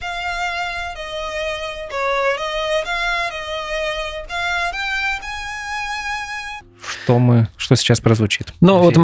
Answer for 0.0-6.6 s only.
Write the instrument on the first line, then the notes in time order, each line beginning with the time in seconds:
violin
0.01 F5
0.95 D#5
1.90 C#5
2.37 D#5
2.84 F5
3.30 D#5
4.29 F5
4.72 G5
5.21 G#5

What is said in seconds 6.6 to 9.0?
что, мы, что сейчас прозвучит. Ну, в от эфире.